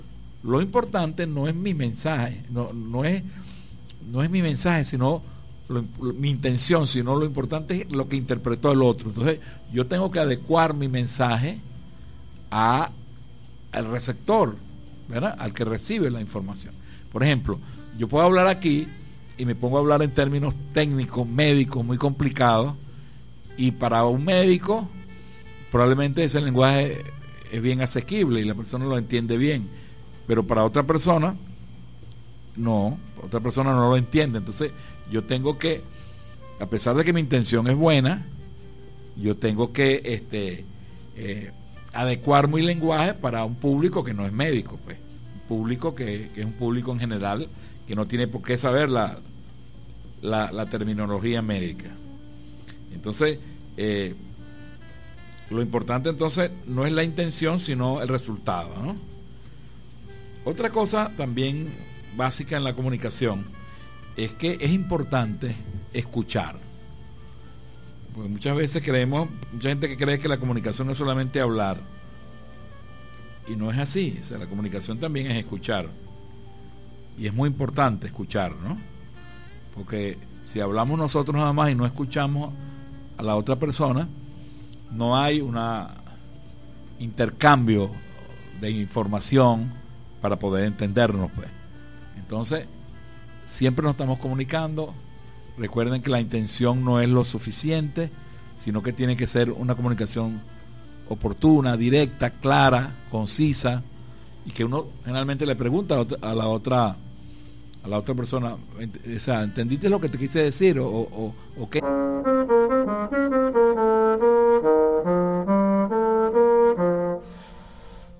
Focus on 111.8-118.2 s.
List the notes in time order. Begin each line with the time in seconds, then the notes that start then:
111.80 C#3
112.23 C4
112.47 A#3
112.68 C4
112.85 G#3
113.10 C#4
113.29 C4
113.53 A#3
113.74 A3
114.19 A#3
114.61 D#3
115.03 F3
115.45 G3
115.88 A3
116.32 A#3
116.76 F3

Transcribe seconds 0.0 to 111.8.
lo importante no es mi mensaje, no, no, es, no es mi mensaje, sino mi intención, sino lo importante es lo que interpretó el otro. Entonces, yo tengo que adecuar mi mensaje a al receptor, Al que recibe la información. Por ejemplo, yo puedo hablar aquí y me pongo a hablar en términos técnicos, médicos, muy complicados, y para un médico probablemente ese lenguaje es bien asequible y la persona lo entiende bien, pero para otra persona no, otra persona no lo entiende. Entonces, yo tengo que, a pesar de que mi intención es buena, yo tengo que este, eh, adecuar mi lenguaje para un público que no es médico, pues. Público que, es un público en general que no tiene por qué saber la, la, terminología médica. Entonces, eh, lo importante entonces no es la intención, sino el resultado. Otra cosa también básica en la comunicación es que es importante escuchar. Porque muchas veces creemos, mucha gente que cree que la comunicación es solamente hablar. Y no es así. O sea, la comunicación también es escuchar. Y es muy importante escuchar, ¿no? Porque si hablamos nosotros nada más y no escuchamos a la otra persona, no hay un intercambio de información para poder entendernos, pues. Entonces, siempre nos estamos comunicando. Recuerden que la intención no es lo suficiente, sino que tiene que ser una comunicación oportuna, directa, clara, concisa, y que uno generalmente le pregunta a la otra a la otra persona, o sea, ¿entendiste lo que te quise decir o, o, qué